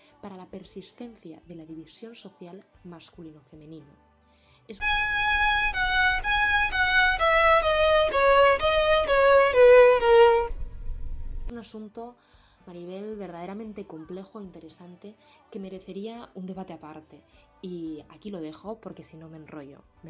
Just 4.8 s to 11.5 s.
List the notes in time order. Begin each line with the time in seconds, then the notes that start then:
4.80 G#5
5.73 F#5
6.23 G#5
6.71 F#5
7.19 E5
7.62 D#5
8.12 C#5
8.59 D#5
9.07 C#5
9.53 B4
10.00 A#4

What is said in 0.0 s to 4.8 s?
para la persistencia de la división social masculino-femenino. Es